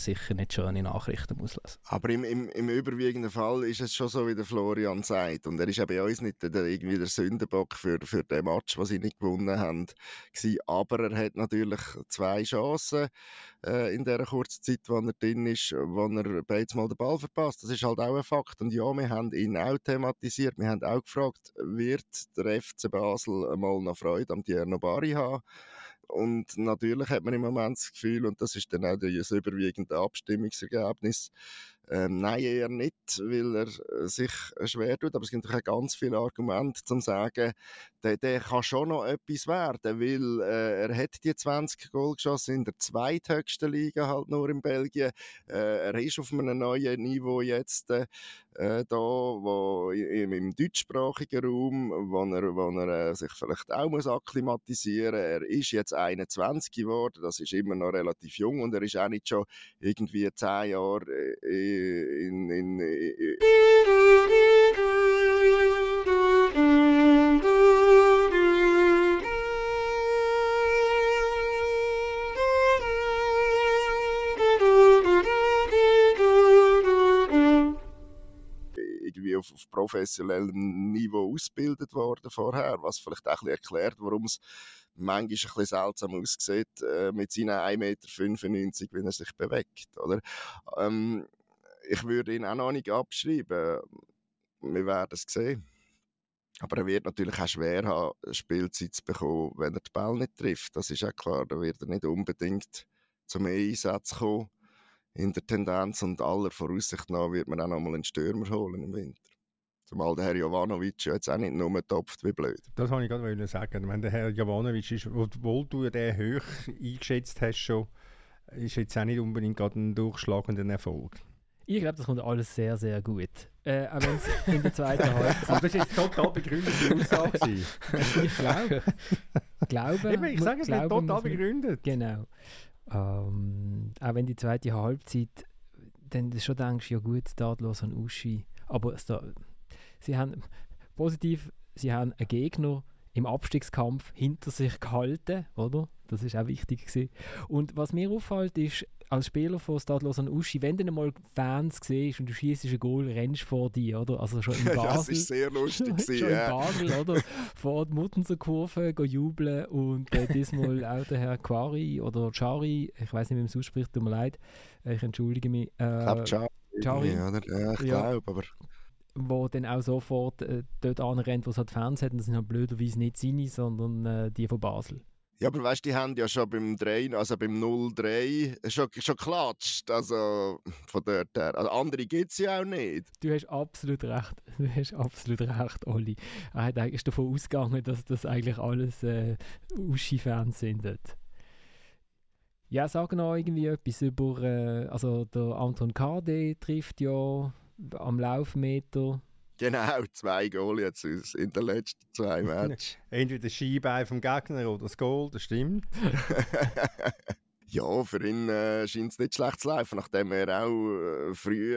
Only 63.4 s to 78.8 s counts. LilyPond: \new Staff \with { instrumentName = "violin" } { \time 4/4 \tempo 4 = 134 a'4 g'4 a'4 g'4~ | g'2 fis'4 d'4~ | d'4 g'2 f'4~ | f'4 ais'2.~ |
ais'1 | c''4 ais'2.~ | ais'8 a'8 g'4 f'8 ais'4 a'8~ | a'8 g'4. fis'4 d'4 | }